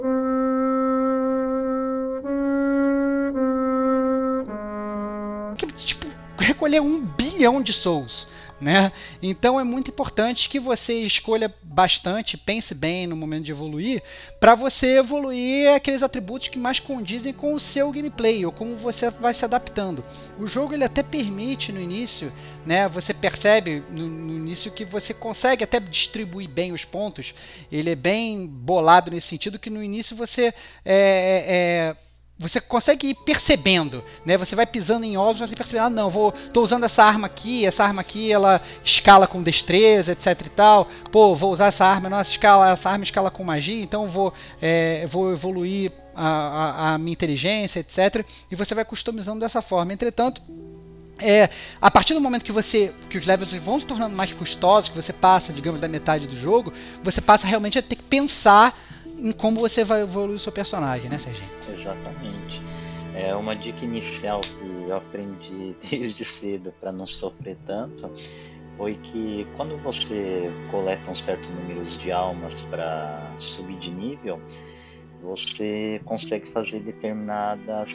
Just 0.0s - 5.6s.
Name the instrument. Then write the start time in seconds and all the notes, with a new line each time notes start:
bassoon
0.00 C4
2.22 C#4
3.33 C4
4.46 G#3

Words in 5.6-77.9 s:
que tipo, recolher um bilhão de souls né? Então é muito importante que você escolha bastante, pense bem no momento de evoluir, para você evoluir aqueles atributos que mais condizem com o seu gameplay ou como você vai se adaptando. O jogo ele até permite no início, né? Você percebe no, no início que você consegue até distribuir bem os pontos. Ele é bem bolado nesse sentido que no início você é, é você consegue ir percebendo, né? Você vai pisando em ovos, você percebe, ah, não, vou, tô usando essa arma aqui, essa arma aqui, ela escala com destreza, etc e tal. Pô, vou usar essa arma, não, essa, escala, essa arma escala com magia, então vou, é, vou evoluir a, a, a minha inteligência, etc. E você vai customizando dessa forma. Entretanto, é, a partir do momento que você que os levels vão se tornando mais custosos, que você passa, digamos, da metade do jogo, você passa realmente a ter que pensar em como você vai evoluir o seu personagem, né, Serginho? Exatamente. É uma dica inicial que eu aprendi desde cedo para não sofrer tanto foi que quando você coleta um certo número de almas para subir de nível, você consegue fazer determinadas